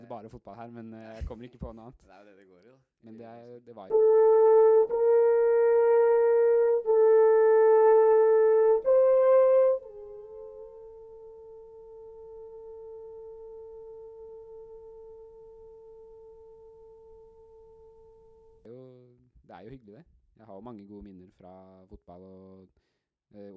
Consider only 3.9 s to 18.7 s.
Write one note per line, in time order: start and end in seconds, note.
3.90 4.88 A4
4.89 6.85 A#4
6.85 8.81 A4
8.84 9.82 C5
9.82 18.65 A4